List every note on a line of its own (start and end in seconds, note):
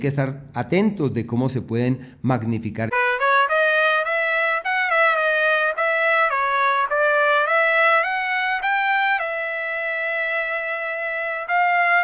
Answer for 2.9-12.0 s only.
2.91 3.19 B4
3.19 3.47 C#5
3.48 4.04 D#5
4.04 4.61 E5
4.64 4.90 F#5
4.90 5.16 E5
5.16 5.73 D#5
5.76 6.29 E5
6.29 6.87 C#5
6.90 7.46 D5
7.46 8.03 E5
8.03 8.60 F#5
8.62 9.19 G5
9.19 11.47 E5
11.48 12.04 F5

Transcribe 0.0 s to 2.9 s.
que estar atentos de cómo se pueden magnificar